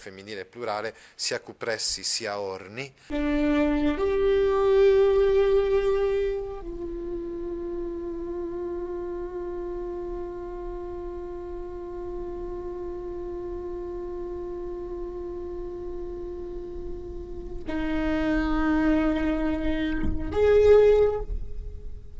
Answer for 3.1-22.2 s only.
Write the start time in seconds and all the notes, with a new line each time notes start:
3.10 D4
3.97 G4
6.60 F4
17.67 D#4
20.31 G#4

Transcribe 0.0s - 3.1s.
femminile plurale sia cupressi sia orni,